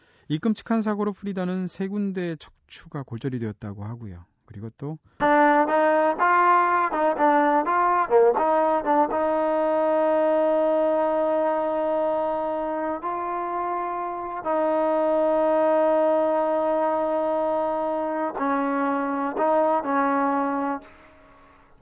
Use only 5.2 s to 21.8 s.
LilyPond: \new Staff \with { instrumentName = "trombone" } { \time 4/4 \tempo 4 = 123 d'4 dis'4 f'4. dis'8 | d'4 f'4 ais8 dis'4 d'8 | dis'1~ | dis'1 |
f'2. dis'4~ | dis'1~ | dis'2. cis'4~ | cis'4 dis'4 cis'2 | }